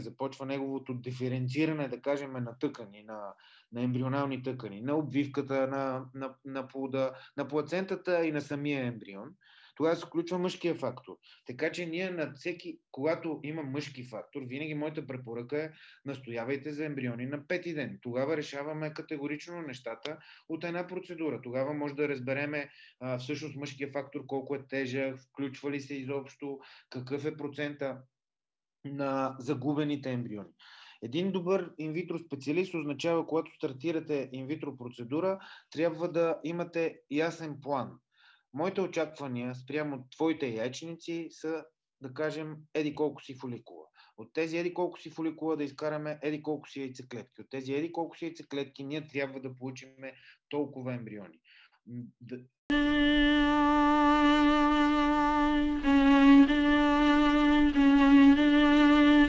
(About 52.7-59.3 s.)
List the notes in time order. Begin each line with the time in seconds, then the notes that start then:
52.70 D4
55.83 C#4
56.47 D4
57.74 C#4
58.36 D4